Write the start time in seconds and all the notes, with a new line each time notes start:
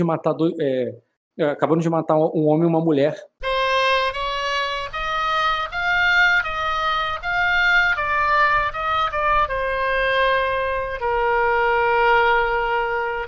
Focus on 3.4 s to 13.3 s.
3.42 C5
4.13 C#5
4.92 D#5
5.71 F5
6.43 D#5
7.22 F5
7.96 D5
8.72 D#5
9.11 D5
9.48 C5
11.00 A#4